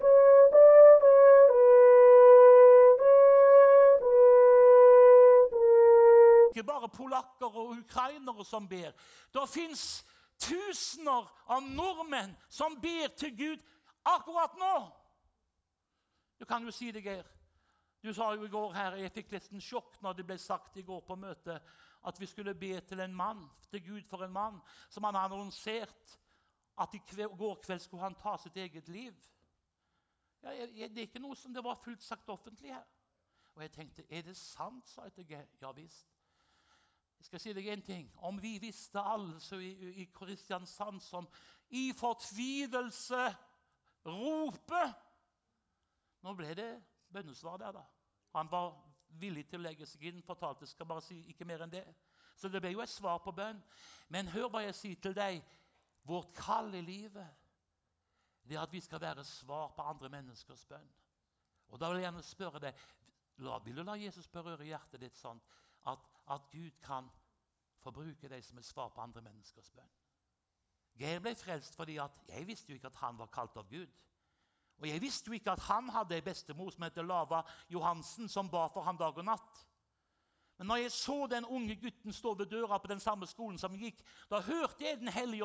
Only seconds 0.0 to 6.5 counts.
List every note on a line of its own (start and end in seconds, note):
0.00 0.50 C#5
0.51 1.00 D5
1.00 1.49 C#5
1.49 2.98 B4
2.98 3.98 C#5
4.00 5.50 B4
5.51 6.51 A#4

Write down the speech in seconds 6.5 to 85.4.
ikke bare polakker og ukrainere som ber. Det fins tusener av nordmenn som ber til Gud akkurat nå. Du kan jo si det, Geir. Du sa jo i går her, Jeg fikk litt en sjokk når det ble sagt i går på møtet at vi skulle be til en mann, til Gud for en mann som han annonsert at i går kveld skulle han ta sitt eget liv. Ja, det er ikke noe som det var fullt sagt offentlig her. Og jeg tenkte er det sant, sa jeg til Geir. Ja visst. Jeg skal si deg en ting. Om vi visste alle så i, i Kristiansand som i fortvilelse roper Nå ble det bønnesvar der, da. Han var villig til å legge seg inn. fortalte, skal bare si ikke mer enn det. Så det ble jo et svar på bønn. Men hør hva jeg sier til deg. Vårt kall i livet det er at vi skal være svar på andre menneskers bønn. Og da vil jeg gjerne spørre deg vil du la Jesus berøre hjertet ditt sånn at, at Gud kan få bruke deg som et svar på andre menneskers bønn? Geir ble frelst fordi at jeg visste jo ikke at han var kalt av Gud. Og jeg visste jo ikke at han hadde ei bestemor som heter Lava Johansen, som ba for ham dag og natt. Men når jeg så den unge gutten stå ved døra på den samme skolen som gikk, da hørte jeg Den hellige